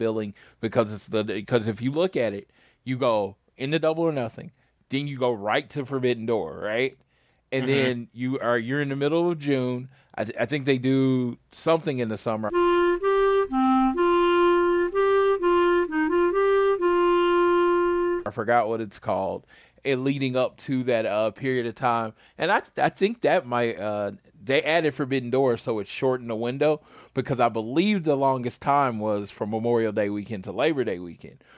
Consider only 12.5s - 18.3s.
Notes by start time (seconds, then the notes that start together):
12.50 F4
13.00 G4
13.48 C4
13.94 F4
14.92 G4
15.39 F4
15.87 D#4
16.08 F4
16.32 G4
16.78 F4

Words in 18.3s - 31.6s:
I forgot what it's called. And leading up to that uh, period of time, and I I think that might uh, they added Forbidden Door so it shortened the window because I believe the longest time was from Memorial Day weekend to Labor Day weekend.